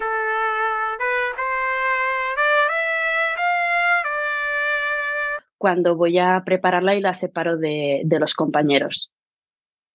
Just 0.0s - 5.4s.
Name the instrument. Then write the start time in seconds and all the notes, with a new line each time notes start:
trumpet
0.00 A4
0.99 B4
1.37 C5
2.36 D5
2.68 E5
3.36 F5
4.04 D5